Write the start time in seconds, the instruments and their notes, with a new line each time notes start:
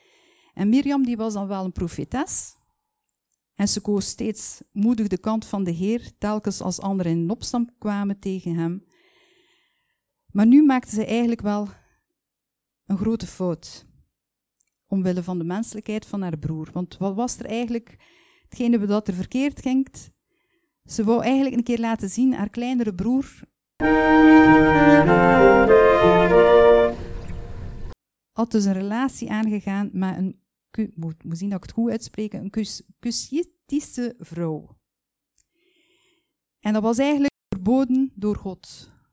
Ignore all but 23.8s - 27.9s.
23.80 tuba D#4, cello D#4, flute A#4, clarinet G5
24.45 tuba D#3
24.73 cello D4
25.03 tuba F3, cello C4, flute A4, clarinet F5
25.36 tuba G3, flute A#4
25.65 tuba A3, cello F4, flute C5, clarinet D#5
25.99 tuba F3, flute A4
26.28 tuba A#3, flute A#4, clarinet D5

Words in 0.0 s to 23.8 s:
En Mirjam die was dan wel een profetes. En ze koos steeds moedig de kant van de Heer, telkens als anderen in opstand kwamen tegen hem. Maar nu maakte ze eigenlijk wel een grote fout. Omwille van de menselijkheid van haar broer. Want wat was er eigenlijk, hetgene dat er verkeerd ging, Ze wou eigenlijk een keer laten zien, haar kleinere broer